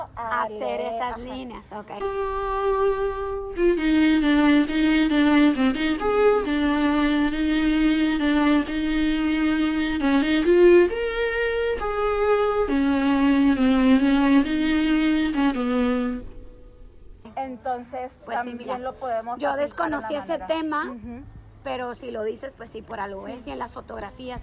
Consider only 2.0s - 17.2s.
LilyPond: \new Staff \with { instrumentName = "viola" } { \time 4/4 \tempo 4 = 135 g'2.~ g'8 f'8 | dis'4 d'4 dis'4 d'4 | c'8 dis'8 gis'4 d'2 | dis'2 d'4 dis'4~ |
dis'2 cis'8 dis'8 f'4 | ais'2 gis'2 | cis'2 c'4 cis'4 | dis'2 cis'8 b4. | }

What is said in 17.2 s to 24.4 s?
Entonces, Pues sí, también mira, lo podemos yo desconocí ese manera. tema. Ujú. Pero si lo dices, pues sí, por algo es. Y en las fotografías